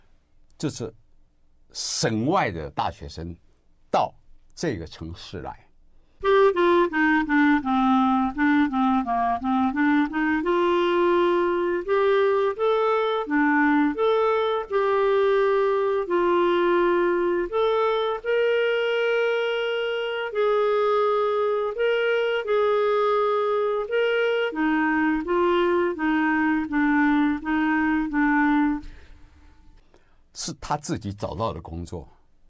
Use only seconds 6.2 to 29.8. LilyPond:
\new Staff \with { instrumentName = "clarinet" } { \time 4/4 \tempo 4 = 85 g'8 f'8 dis'8 d'8 c'4 d'8 c'8 | ais8 c'8 d'8 dis'8 f'2 | g'4 a'4 d'4 a'4 | g'2 f'2 |
a'4 ais'2. | gis'2 ais'4 gis'4~ | gis'4 ais'4 dis'4 f'4 | dis'4 d'4 dis'4 d'4 | }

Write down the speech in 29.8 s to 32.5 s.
是他自己找到的工作，